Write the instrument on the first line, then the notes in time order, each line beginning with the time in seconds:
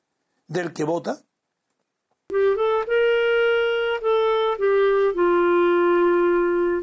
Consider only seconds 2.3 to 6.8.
clarinet
2.30 G4
2.55 A4
2.87 A#4
4.01 A4
4.57 G4
5.14 F4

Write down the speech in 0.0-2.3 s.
del que vota?